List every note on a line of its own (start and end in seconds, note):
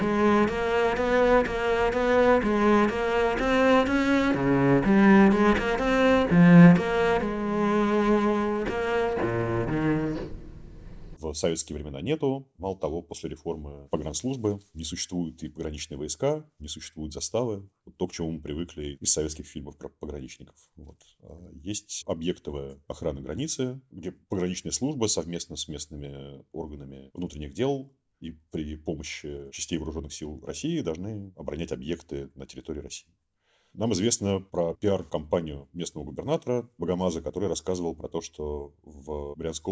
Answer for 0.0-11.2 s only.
0.00 0.48 G#3
0.48 0.96 A#3
0.96 1.45 B3
1.46 1.92 A#3
1.92 2.41 B3
2.42 2.89 G#3
2.89 3.37 A#3
3.39 3.87 C4
3.87 4.34 C#4
4.34 4.83 C#3
4.84 5.32 G3
5.32 5.56 G#3
5.58 5.78 A#3
5.78 6.26 C4
6.30 6.76 F3
6.76 7.21 A#3
7.21 8.66 G#3
8.68 9.16 A#3
9.22 9.67 A#2
9.67 10.16 D#3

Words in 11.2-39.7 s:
в советские времена нету. Мало того, после реформы погранслужбы не существуют и пограничные войска, не существуют заставы. Вот то, к чему мы привыкли из советских фильмов про пограничников. Вот. А есть объектовая охрана границы, где пограничная служба совместно с местными органами внутренних дел и при помощи частей вооруженных сил России должны оборонять объекты на территории России. Нам известно про пиар-компанию местного губернатора Богомаза, который рассказывал про то, что в Брянской